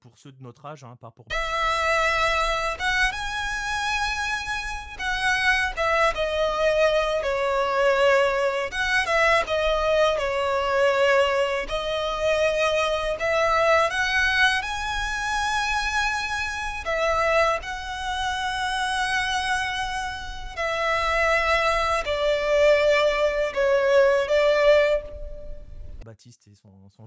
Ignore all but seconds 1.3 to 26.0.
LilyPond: \new Staff \with { instrumentName = "violin" } { \time 4/4 \tempo 4 = 81 e''2 fis''8 gis''4.~ | gis''4 fis''4 e''8 dis''4. | cis''2 fis''8 e''8 dis''4 | cis''2 dis''2 |
e''4 fis''4 gis''2~ | gis''4 e''4 fis''2~ | fis''2 e''2 | d''2 cis''4 d''4 | }